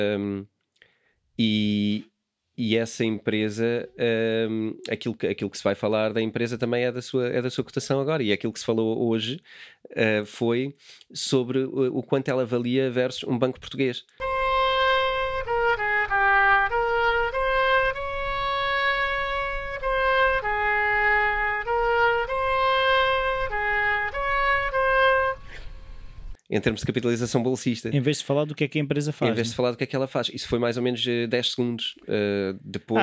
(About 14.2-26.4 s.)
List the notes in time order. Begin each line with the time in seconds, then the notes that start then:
14.20 C5
15.45 A#4
15.77 G#4
16.09 G4
16.70 A#4
17.32 C5
17.94 C#5
19.81 C5
20.42 G#4
21.65 A#4
22.27 C5
23.50 G#4
24.13 C#5
24.72 C5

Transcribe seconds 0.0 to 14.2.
um, e, e essa empresa, um, aquilo, que, aquilo que se vai falar da empresa também é da sua, é da sua cotação agora. E aquilo que se falou hoje uh, foi sobre o, o, quanto ela valia versus um banco português.